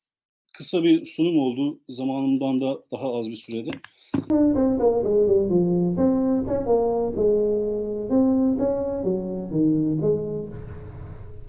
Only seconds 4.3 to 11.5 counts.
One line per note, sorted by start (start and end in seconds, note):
4.30 4.54 D4
4.55 4.78 C4
4.79 5.03 A#3
5.04 5.27 G#3
5.27 5.49 G3
5.49 5.96 F3
5.97 6.44 C4
6.47 6.66 C#4
6.66 7.13 A#3
7.16 8.09 G#3
8.09 8.56 C4
8.58 9.04 C#4
9.04 9.51 F#3
9.51 9.98 D#3
10.01 10.48 G#3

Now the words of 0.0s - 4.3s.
kısa bir sunum oldu. Zamanımdan da daha az bir sürede.